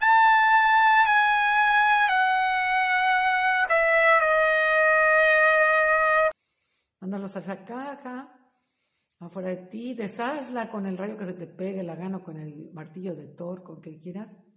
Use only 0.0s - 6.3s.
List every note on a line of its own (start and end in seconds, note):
0.00 1.05 A5
1.05 2.08 G#5
2.08 3.66 F#5
3.69 4.20 E5
4.20 6.31 D#5